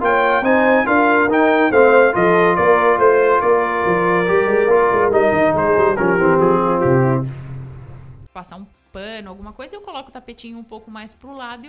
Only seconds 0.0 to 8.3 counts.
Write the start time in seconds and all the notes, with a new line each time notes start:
0.00 A#3 F4 C#5 G5
0.41 C4 D#4 C5 G#5
0.85 D4 F4 A#4 F5
1.27 D#4 G5
1.70 A3 C4 C5 F5
2.12 F3 F4 A4 D#5
2.55 A#3 A#4 D5
2.97 A3 C5
3.41 A#3 A#4 D5
3.86 F3
4.26 G3 G4
4.46 G#3
4.66 A#3 F4
4.91 G#3
5.09 G3 D#4 D#5
5.31 D#3
5.52 G#3 G#4 C5
5.76 G3
5.96 F3 C#4 G4 A#4
6.17 E3 C4
6.40 F3 G#4
6.63 F4
6.80 C3 G4
7.02 E4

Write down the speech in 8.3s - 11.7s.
passar um pano, alguma coisa, eu coloco o tapetinho um pouco mais pro lado e